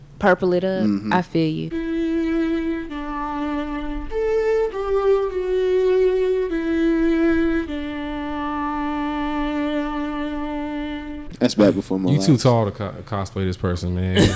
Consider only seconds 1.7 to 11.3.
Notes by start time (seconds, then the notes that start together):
1.71 E4
2.89 D4
4.11 A4
4.72 G4
5.30 F#4
6.50 E4
7.67 D4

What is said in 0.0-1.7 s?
Purple it up. Mhm. I feel you.